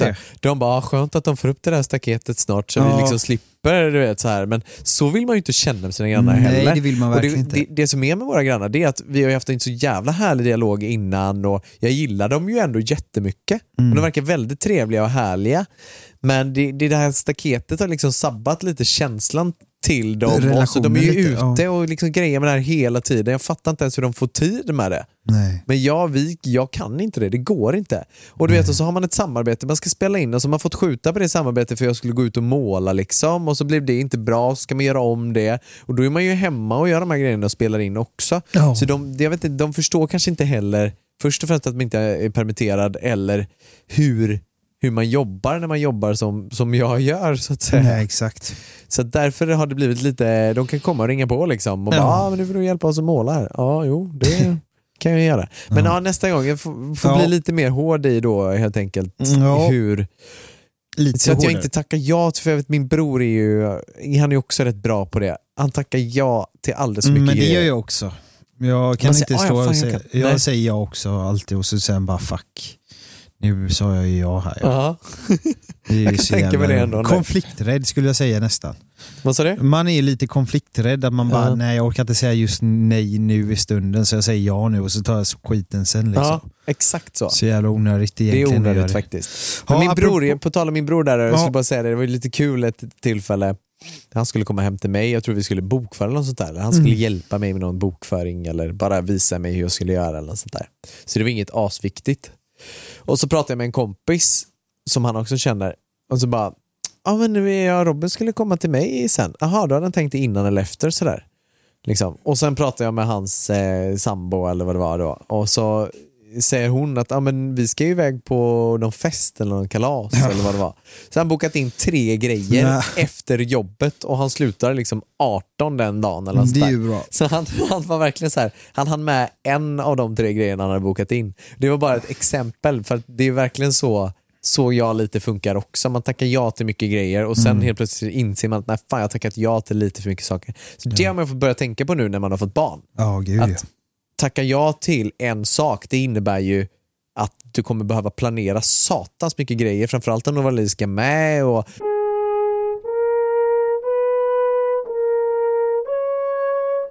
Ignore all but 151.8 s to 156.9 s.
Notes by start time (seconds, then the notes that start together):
151.80 G#4
152.84 A#4
153.82 B4
154.86 A#4
155.85 C#5